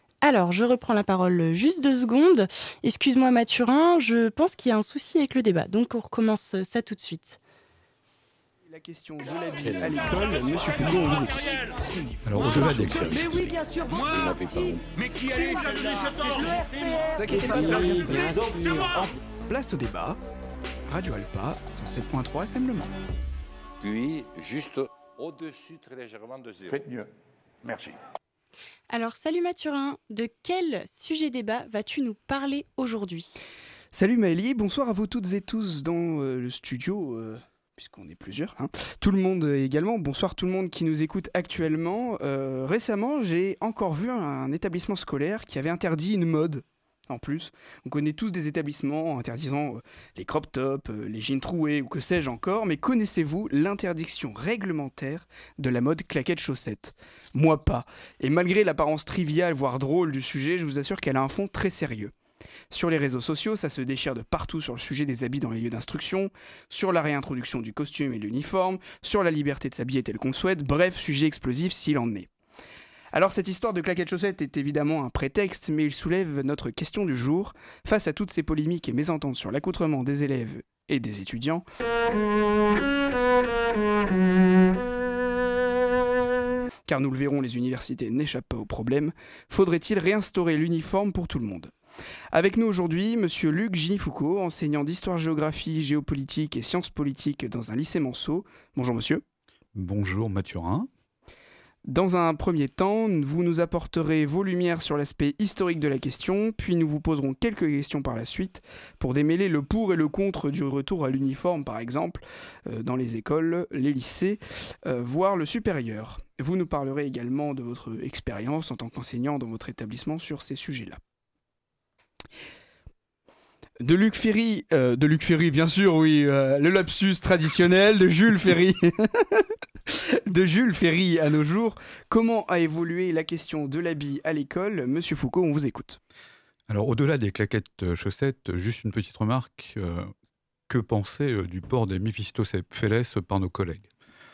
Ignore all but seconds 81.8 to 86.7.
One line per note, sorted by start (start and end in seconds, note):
81.80 82.12 A#3
82.12 82.77 G#3
82.79 83.11 C#4
83.11 83.44 B3
83.44 83.74 A#3
83.74 84.07 G#3
84.09 84.74 F#3
84.74 86.69 B3